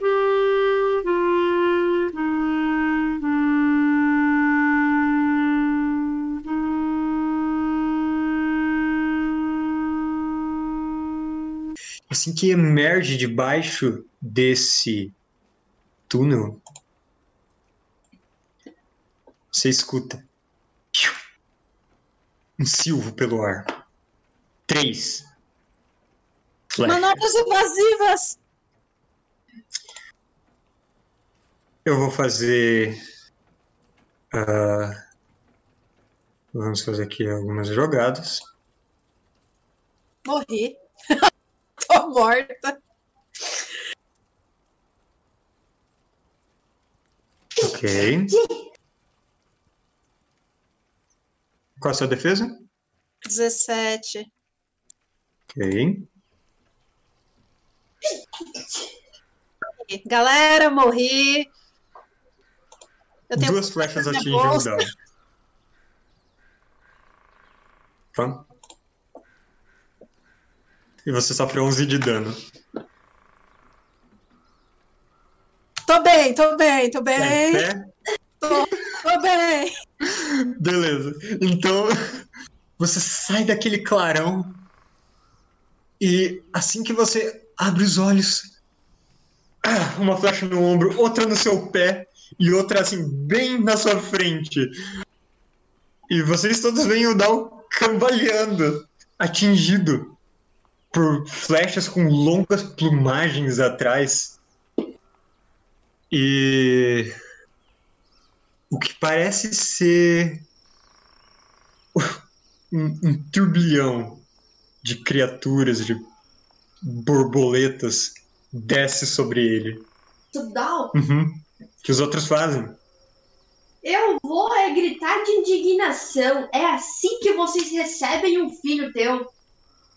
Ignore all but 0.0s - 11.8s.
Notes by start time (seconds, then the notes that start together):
0.00 G4
1.03 F4
2.12 D#4
3.19 D4
6.43 D#4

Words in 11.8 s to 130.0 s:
Assim que emerge debaixo desse túnel, você escuta um silvo pelo ar. Três. Flechas. Manobras evasivas! Eu vou fazer Ah, vamos fazer aqui algumas jogadas. Morri. Tô morta. Ok. Qual a sua defesa? 17. Ok. Galera, morri. Eu tenho Duas flechas atingem o. Dal. Tá? E você sofre 11 de dano. Tô bem, tô bem, tô Tá em bem. pé? Tô, tô bem. Beleza. Então, você sai daquele clarão e assim que você abre os olhos, ah, uma flecha no ombro, outra no seu pé e outra assim bem na sua frente. E vocês todos veem o Dal cambaleando, atingido por flechas com longas plumagens atrás. E o que parece ser um, um turbilhão de criaturas, de borboletas, desce sobre ele. Tudal, Uhum. Que os outros fazem. eu vou é gritar de indignação. É assim que vocês recebem um filho teu.